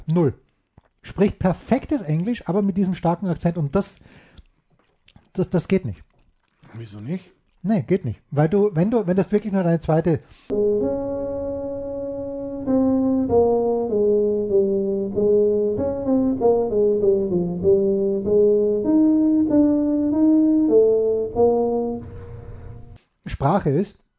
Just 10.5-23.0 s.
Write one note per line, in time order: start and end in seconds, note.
10.50 10.80 G#3
10.80 12.66 C#4
12.66 13.28 C4
13.29 13.89 A#3
13.89 14.49 G#3
14.49 15.11 G3
15.14 15.76 G#3
15.77 16.05 C#4
16.05 16.36 C4
16.40 16.70 A#3
16.70 17.01 G#3
17.01 17.30 G3
17.30 17.60 F3
17.62 18.24 G3
18.24 18.84 G#3
18.84 19.46 D#4
19.49 20.11 D4
20.11 20.68 D#4
20.68 21.30 A3
21.35 21.97 A#3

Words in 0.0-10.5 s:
Null. Spricht perfektes Englisch, aber mit diesem starken Akzent und das, das, das geht nicht. Wieso nicht? Nee, geht nicht. Weil du, wenn du, wenn das wirklich nur deine zweite